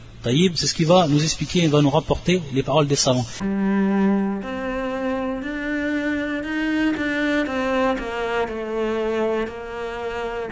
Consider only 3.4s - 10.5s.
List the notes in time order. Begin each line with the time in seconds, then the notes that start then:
3.40 G3
4.42 C4
5.42 D4
6.43 D#4
6.96 D4
7.46 C4
7.98 A#3
8.48 A3
9.47 A#3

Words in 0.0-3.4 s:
Taïb, c'est ce qu'il va nous expliquer, il va nous rapporter les paroles des savants.